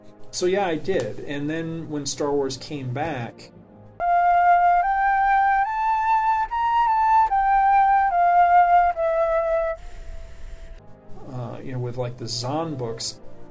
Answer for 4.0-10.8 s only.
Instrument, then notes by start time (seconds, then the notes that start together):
flute
4.00 F5
4.82 G5
5.64 A5
6.50 A#5
6.87 A5
7.29 G5
8.11 F5
8.94 E5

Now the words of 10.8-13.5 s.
uh, you know, with like the Zahn books,